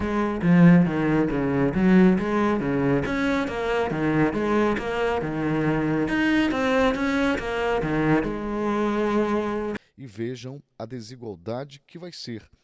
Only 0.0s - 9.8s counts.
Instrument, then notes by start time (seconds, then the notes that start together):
cello
0.00 G#3
0.42 F3
0.85 D#3
1.30 C#3
1.74 F#3
2.18 G#3
2.60 C#3
3.05 C#4
3.47 A#3
3.91 D#3
4.33 G#3
4.78 A#3
5.21 D#3
6.08 D#4
6.51 C4
6.94 C#4
7.38 A#3
7.82 D#3
8.23 G#3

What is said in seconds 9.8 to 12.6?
e vejam a desigualdade que vai ser